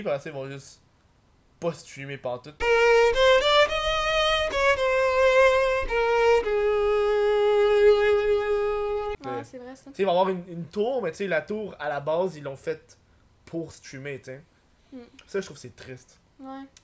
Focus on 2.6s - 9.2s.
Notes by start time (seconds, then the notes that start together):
2.60 A#4
3.14 C5
3.41 D5
3.68 D#5
4.51 C#5
4.76 C5
5.88 A#4
6.43 G#4